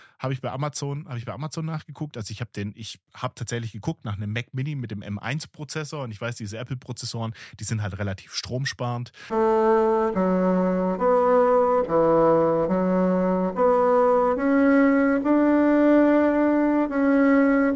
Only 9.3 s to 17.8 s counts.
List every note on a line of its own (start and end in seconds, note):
9.30 10.12 A3
10.14 10.97 F#3
10.97 11.82 B3
11.87 12.68 E3
12.68 13.52 F#3
13.55 14.36 B3
14.36 15.20 C#4
15.23 16.89 D4
16.89 17.73 C#4